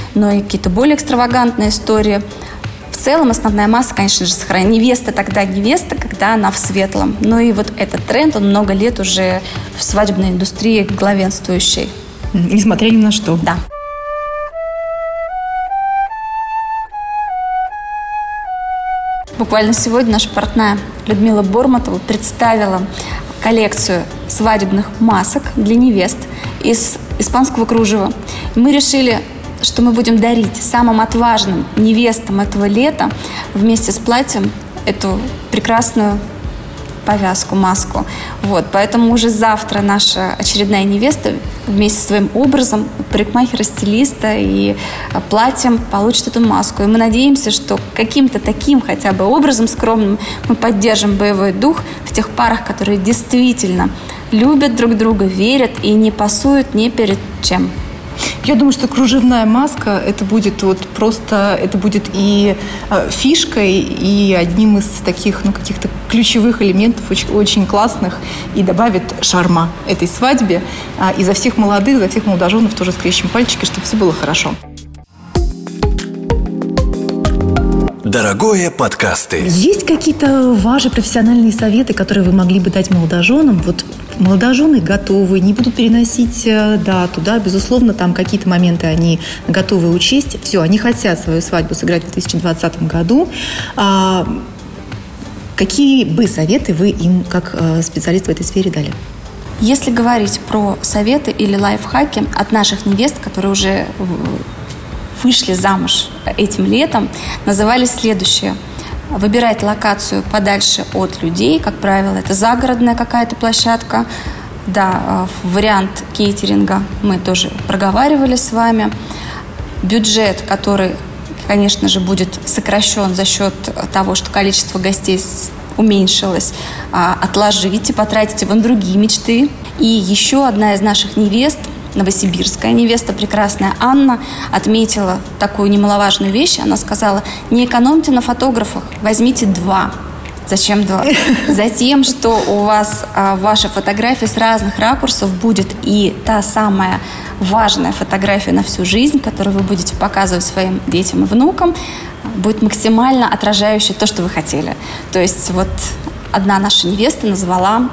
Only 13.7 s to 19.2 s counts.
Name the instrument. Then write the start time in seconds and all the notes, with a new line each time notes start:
flute
13.70 D5
14.51 E5
15.28 F#5
15.68 G5
16.08 A5
16.91 G#5
17.28 F#5
17.69 G#5
18.44 F#5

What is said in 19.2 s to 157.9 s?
Буквально сегодня наша партнер Людмила Борматова представила коллекцию свадебных масок для невест из испанского кружева. Мы решили что мы будем дарить самым отважным невестам этого лета вместе с платьем эту прекрасную повязку, маску. Вот, поэтому уже завтра наша очередная невеста вместе со своим образом парикмахера, стилиста и а, платьем получит эту маску. И мы надеемся, что каким-то таким хотя бы образом скромным мы поддержим боевой дух в тех парах, которые действительно любят друг друга, верят и не пасуют ни перед чем. Я думаю, что кружевная маска это будет вот просто это будет и э, фишкой, и одним из таких ну каких-то ключевых элементов очень, очень классных и добавит шарма этой свадьбе. А, и за всех молодых, за всех молодоженов тоже скрещем пальчики, чтобы все было хорошо. Дорогое подкасты. Есть какие-то ваши профессиональные советы, которые вы могли бы дать молодоженам? Вот молодожены готовы, не будут переносить э, дату, да, безусловно, там какие-то моменты они готовы учесть. Все, они хотят свою свадьбу сыграть в 2020 году. А, какие бы советы вы им, как э, специалист в этой сфере, дали? Если говорить про советы или лайфхаки от наших невест, которые уже вышли замуж этим летом, назывались следующие. Выбирать локацию подальше от людей, как правило, это загородная какая-то площадка. Да, вариант кейтеринга мы тоже проговаривали с вами. Бюджет, который, конечно же, будет сокращен за счет того, что количество гостей уменьшилось, а, отложите, потратите вон другие мечты. И еще одна из наших невест, новосибирская невеста, прекрасная Анна, отметила такую немаловажную вещь. Она сказала, не экономьте на фотографах, возьмите два. Зачем два? Затем, что у вас а, ваша фотография с разных ракурсов будет и та самая важная фотография на всю жизнь, которую вы будете показывать своим детям и внукам, будет максимально отражающей то, что вы хотели. То есть вот одна наша невеста назвала